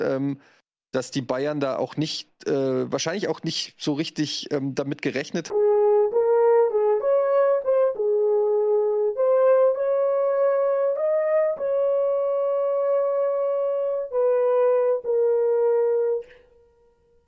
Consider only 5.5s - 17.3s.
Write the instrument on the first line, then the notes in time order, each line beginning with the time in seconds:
horn
5.50 G#4
6.12 A#4
6.70 G#4
7.00 C#5
7.64 C5
7.95 G#4
9.15 C5
9.75 C#5
10.96 D#5
11.57 C#5
14.11 B4
15.04 A#4